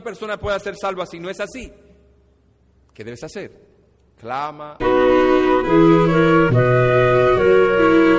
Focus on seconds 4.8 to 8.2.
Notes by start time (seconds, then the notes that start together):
4.80 B3 D#4 F#4 B4
5.63 E3 E4 G#4
6.06 A#4 C#5
6.49 B2 F#4 B4 D#5
7.36 F#3 A#4 C#5
7.78 E4